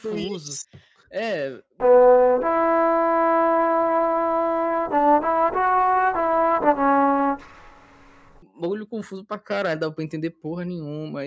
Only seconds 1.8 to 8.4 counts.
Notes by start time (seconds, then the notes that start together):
1.80 B3
2.41 E4
4.91 D4
5.21 E4
5.53 F#4
6.14 E4
6.62 D4
6.75 C#4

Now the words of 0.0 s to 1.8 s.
tweets. É,